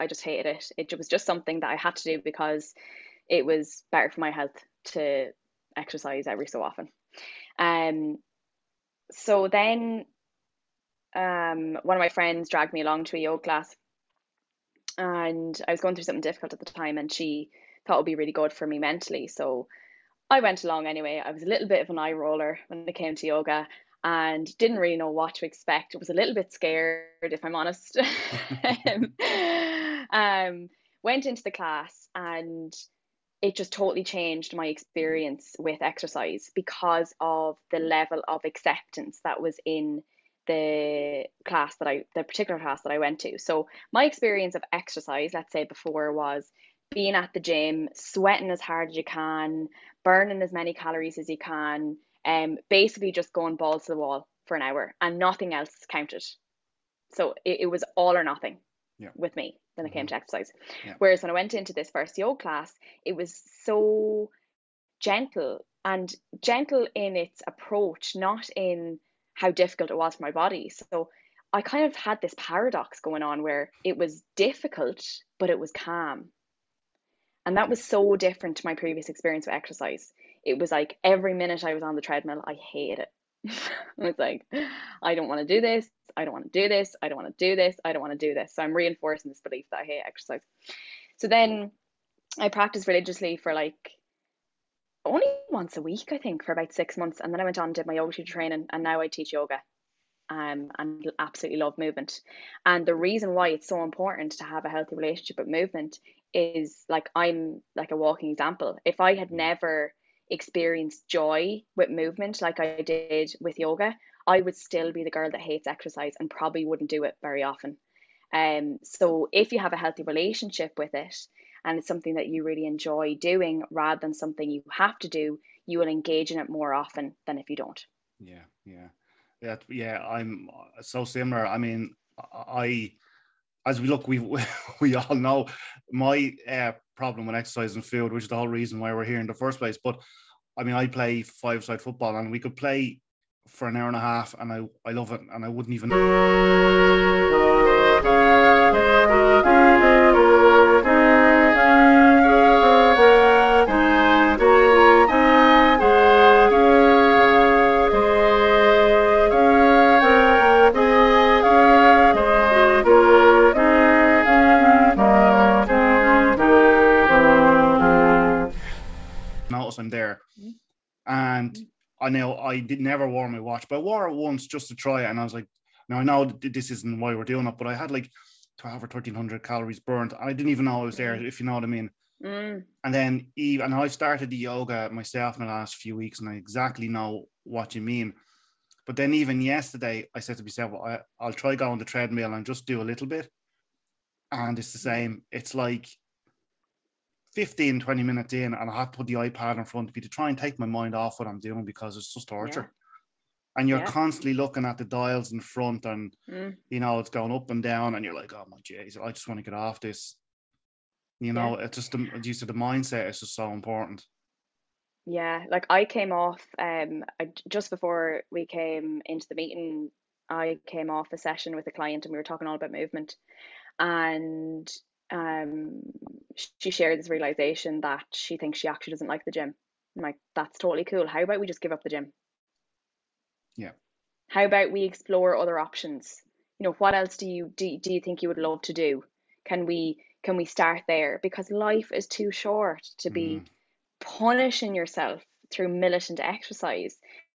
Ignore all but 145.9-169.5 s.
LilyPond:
<<
  \new Staff \with { instrumentName = "flute" } { \time 4/4 \tempo 4 = 85 cis''2 dis''4 f''4 | dis''4 f''8 dis''8 cis''4 dis''4 | f''2 fis''4 gis''4 | ais''4 gis''4 fis''4 f''4~ |
f''4 dis''2 f''4 | g''4 gis''4 f''4 dis''4 | cis''4 dis''4 f''4 dis''8 cis''8 | c''4 ais'4 c''4 gis'4 | }
  \new Staff \with { instrumentName = "oboe" } { \time 4/4 ais'2~ ais'8 c''8 cis''4 | c''8 ais'8 gis'4 ais'4 gis'4~ | gis'4 cis''2 c''4 | cis''4 dis''4 c''4 cis''4~ |
cis''4 c''2 cis''4~ | cis''4 dis''4 cis''4 c''4 | ais'4 gis'2 ais'4 | gis'4 g'2 f'4 | }
  \new Staff \with { instrumentName = "clarinet" } { \time 4/4 fis'2. gis'4~ | gis'8 fis'8 f'2 dis'4 | cis'4 gis'4 ais'4 dis'4 | fis'8 f'8 dis'4 gis'2~ |
gis'1 | ais'4 gis'2~ gis'8 fis'8 | f'4 dis'4 cis'8 c'8 ais4 | c'8 cis'8 dis'4 c'2 | }
  \new Staff \with { instrumentName = "bassoon" } { \time 4/4 fis2 dis4 cis4 | gis4 cis'8 c'8 ais4 c'4 | cis'4. c'8 ais4 gis4 | ais4 c'4 gis4 cis'4 |
cis4 gis2 cis'4 | c'8 ais8 c'4 cis'4 gis4 | ais4 c'4 cis'4 g4 | gis4 dis4 e4 f4 | }
>>